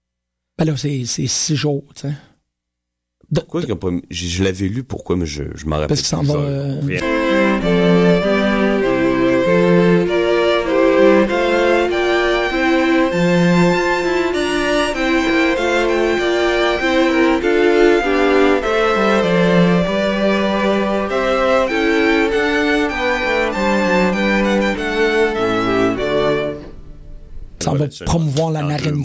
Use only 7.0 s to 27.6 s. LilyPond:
<<
  \new Staff \with { instrumentName = "violin" } { \time 4/4 \tempo 4 = 98 c''4 d''2 c''4~ | c''4 d''4 c''4 f''4 | g''2 a''2 | ais''4 g''4 f''8 g''4.~ |
g''4 f''2 e''4 | d''2. e''4 | g''4 fis''4 g''4 a''4 | g''8 fis''16 g''16 fis''4 e''4 d''4 | }
  \new Staff \with { instrumentName = "violin" } { \time 4/4 e'4 a'4 g'2 | a'4 ais'4 g'4 c''4 | d''4 c''2. | d''4 c''2 d''4 |
c''8 ais'8 a'4 g'4 c''4~ | c''4 b'2 c''4 | a'2 b'4 c''4 | b'4 a'4. g'8 fis'4 | }
  \new Staff \with { instrumentName = "viola" } { \time 4/4 c'2 b4 e'4 | f'2 e'4 f'4~ | f'4 e'4 f'2~ | f'4 e'4 f'2 |
e'4 f'4 d'4 a'4~ | a'4 g'2. | e'4 d'2.~ | d'2 cis'4 a4 | }
  \new Staff \with { instrumentName = "cello" } { \time 4/4 a8 g8 f4 g4 c4 | f4 ais4. g8 a4 | ais4 c'4 f4 f'8 e'8 | d'4 c'8 ais8 a4 ais4 |
c'4 d'4 b4 a8 g8 | f4 g2 c'4 | cis'4 d'4 b8 a8 g8 fis8 | g4 a4 a,4 d4 | }
>>